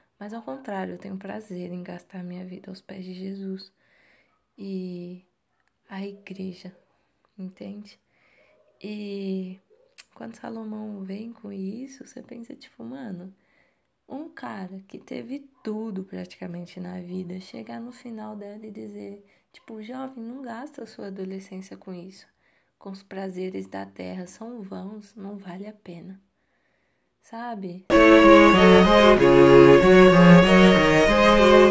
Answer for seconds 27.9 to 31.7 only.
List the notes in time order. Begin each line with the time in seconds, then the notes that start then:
27.90 A3 E4 C#5
28.23 G#3
28.53 F#3 A4 D#5
28.84 G#3 G#4 C5
29.01 F#4
29.16 C#3 F4 G#4 C#5
29.80 F#3 F#4 C#5
30.11 F3 G#4
30.43 F#3 A#4 D#5
30.77 D#3
31.07 G#3 G#4 C5
31.39 F#4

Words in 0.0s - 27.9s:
Mas ao contrário, eu tenho prazer em gastar minha vida aos pés de Jesus. E a igreja, entende? E quando Salomão vem com isso, você pensa, tipo, mano, um cara que teve tudo praticamente na vida, chegar no final dela e dizer, tipo, jovem, não gasta a sua adolescência com isso. Com os prazeres da terra são vãos, não vale a pena. Sabe?